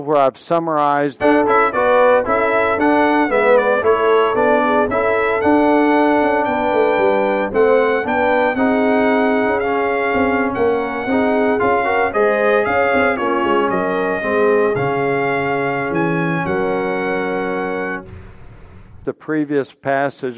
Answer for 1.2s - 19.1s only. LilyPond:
<<
  \new Staff \with { instrumentName = "trumpet" } { \time 4/4 \tempo 4 = 114 fis''8 e''8 d''4 e''4 fis''4 | e''8 d''8 cis''4 d''4 e''4 | fis''2 g''2 | fis''4 g''4 fis''2 |
f''4.~ f''16 fis''2 f''16~ | f''8. dis''4 f''4 cis''4 dis''16~ | dis''4.~ dis''16 f''2~ f''16 | gis''4 fis''2. | }
  \new Staff \with { instrumentName = "horn" } { \time 4/4 a'4 b'4 a'2 | b'4 a'4. gis'8 a'4~ | a'2 b'2 | c''4 b'4 gis'2~ |
gis'4.~ gis'16 ais'4 gis'4~ gis'16~ | gis'16 ais'8 c''4 cis''4 f'4 ais'16~ | ais'8. gis'2.~ gis'16~ | gis'4 ais'2. | }
  \new Staff \with { instrumentName = "trombone" } { \time 4/4 d'8 e'8 fis'4 e'4 d'4 | b4 e'4 d'4 e'4 | d'1 | c'4 d'4 dis'2 |
cis'2~ cis'8. dis'4 f'16~ | f'16 fis'8 gis'2 cis'4~ cis'16~ | cis'8. c'4 cis'2~ cis'16~ | cis'1 | }
  \new Staff \with { instrumentName = "tuba" } { \time 4/4 d'8 cis'8 b4 cis'4 d'4 | gis4 a4 b4 cis'4 | d'4. cis'8 b8 a8 g4 | a4 b4 c'4.~ c'16 cis'16~ |
cis'4 c'8. ais4 c'4 cis'16~ | cis'8. gis4 cis'8 c'8 ais8 gis8 fis16~ | fis8. gis4 cis2~ cis16 | e4 fis2. | }
>>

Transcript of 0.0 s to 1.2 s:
where I've summarized